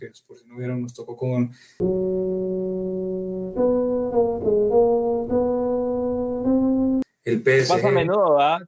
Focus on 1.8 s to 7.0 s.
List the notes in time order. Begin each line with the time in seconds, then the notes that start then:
1.80 F#3
3.56 B3
4.11 A#3
4.44 G#3
4.70 A#3
5.29 B3
6.44 C4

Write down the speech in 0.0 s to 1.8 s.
que por si no vieron, nos tocó con